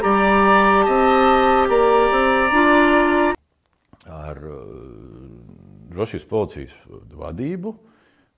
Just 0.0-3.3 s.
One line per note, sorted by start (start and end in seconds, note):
0.00 0.87 G3
0.00 2.50 G4
0.00 0.85 D5
0.00 0.82 A#5
0.82 1.68 C4
0.82 1.68 D#5
0.82 1.65 A5
1.68 2.10 A#3
1.68 3.35 D5
1.68 3.35 A#5
2.10 2.50 C4
2.50 3.34 D4
2.50 3.35 F4